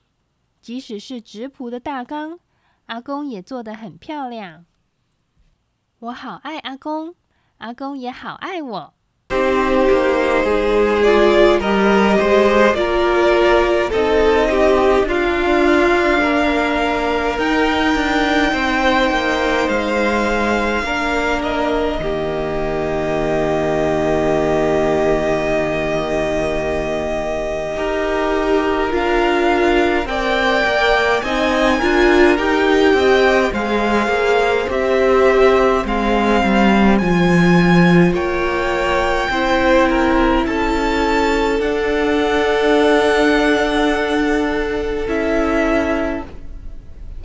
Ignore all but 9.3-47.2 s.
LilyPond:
<<
  \new Staff \with { instrumentName = "violin" } { \time 4/4 \tempo 4 = 52 c''4. d''8 dis''4 d''4 | dis''4 f''2 g''4~ | g''4 f''4. dis''4.~ | dis''1~ |
dis''4 f''4 g''4 gis''4 | g''4 f''4 e''4 f''4 | gis''4 g''2 a''4 | fis''2. e''4 | }
  \new Staff \with { instrumentName = "violin" } { \time 4/4 g'4 gis'4 ais'8 c''8 ais'4 | a'8 g'8 f'4 ais'2 | c''2 ais'4 g'4~ | g'1 |
ais'2 d''4 dis''8 ais'8~ | ais'8 dis''8 c''2.~ | c''4 cis''4 c''8 ais'8 a'4~ | a'1 | }
  \new Staff \with { instrumentName = "viola" } { \time 4/4 dis'4. f'8 g'4 f'4 | dis'4 d'2 dis'4~ | dis'2 d'4 ais4~ | ais1 |
g'4 f'4 ais'4 dis'8 f'8 | g'4 gis'4 g'4 c'4 | f'2 e'2 | d'2. e'4 | }
  \new Staff \with { instrumentName = "cello" } { \time 4/4 c'8 ais8 gis4 g8 gis8 ais4 | c'4 d'4 ais4 dis'8 d'8 | c'8 ais8 gis4 ais4 dis4~ | dis1 |
dis'4 d'4 c'8 ais8 c'8 d'8 | dis'8 c'8 gis8 ais8 c'4 gis8 g8 | f4 ais4 c'4 cis'4 | d'2. cis'4 | }
>>